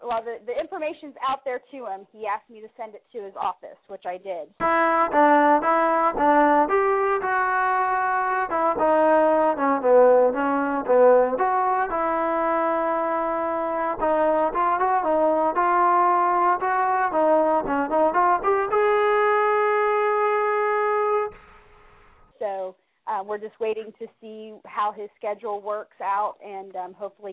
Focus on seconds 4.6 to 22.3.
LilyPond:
\new Staff \with { instrumentName = "trombone" } { \time 4/4 \tempo 4 = 115 e'4 d'4 e'4 d'4 | g'4 fis'2~ fis'8 e'8 | dis'4. cis'8 b4 cis'4 | b4 fis'4 e'2~ |
e'2 dis'4 f'8 fis'8 | dis'4 f'2 fis'4 | dis'4 cis'8 dis'8 f'8 g'8 gis'4~ | gis'1 | }